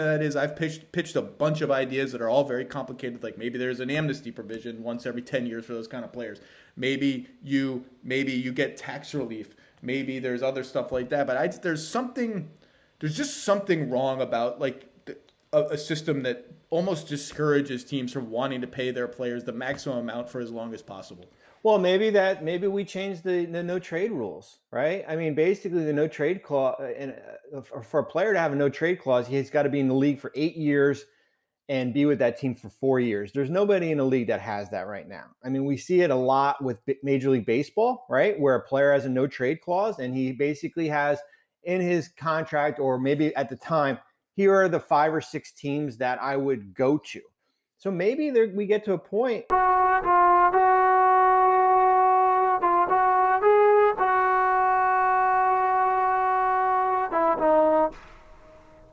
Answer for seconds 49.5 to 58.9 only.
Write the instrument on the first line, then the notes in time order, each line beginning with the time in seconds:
trombone
49.50 F#4
50.03 F4
50.52 F#4
52.61 F4
52.89 F#4
53.41 G#4
53.98 F#4
57.11 E4
57.38 D#4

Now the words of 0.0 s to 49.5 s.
that is. I've pitched pitched a bunch of ideas that are all very complicated. Like maybe there's an amnesty provision once every ten years for those kind of players. Maybe you maybe you get tax relief. Maybe there's other stuff like that. But I, there's something, there's just something wrong about like a, a system that almost discourages teams from wanting to pay their players the maximum amount for as long as possible. Well, maybe that maybe we change the, the no trade rules, right? I mean, basically, the no trade clause, uh, and uh, for a player to have a no trade clause, he's got to be in the league for eight years and be with that team for four years. There's nobody in the league that has that right now. I mean, we see it a lot with Major League Baseball, right, where a player has a no trade clause and he basically has in his contract, or maybe at the time, here are the five or six teams that I would go to so maybe there, we get to a point,